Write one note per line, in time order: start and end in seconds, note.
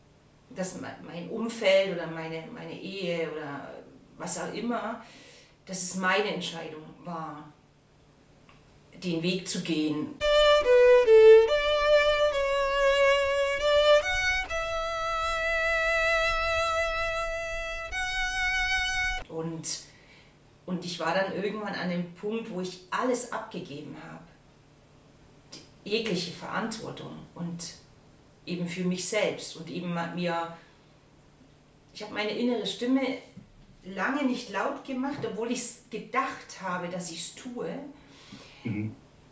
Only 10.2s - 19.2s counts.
10.20 10.63 D5
10.64 11.05 B4
11.05 11.48 A4
11.48 12.32 D5
12.32 13.59 C#5
13.59 14.02 D5
14.02 14.45 F#5
14.49 17.91 E5
17.91 19.20 F#5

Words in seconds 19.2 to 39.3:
Und, und ich war dann irgendwann an dem Punkt, wo ich alles abgegeben habe. Jegliche Verantwortung und eben für mich selbst und eben mir, ich habe meine innere Stimme lange nicht laut gemacht, obwohl ich gedacht habe, dass ich es tue. Mhm.